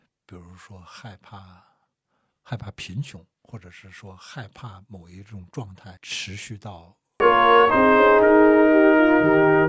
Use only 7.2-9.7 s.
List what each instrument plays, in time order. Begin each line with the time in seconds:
7.20 tuba A#3, trombone F4, horn A#4, trumpet C#5
7.68 tuba C4, trombone D#4, horn G#4, trumpet C5
7.96 tuba C#4
8.21 tuba D#4, trumpet A#4
8.71 horn G4
8.98 horn F4
9.21 tuba D#3, horn G4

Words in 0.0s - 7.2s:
比如说害怕害怕贫穷，或者是说害怕某一种状态持续到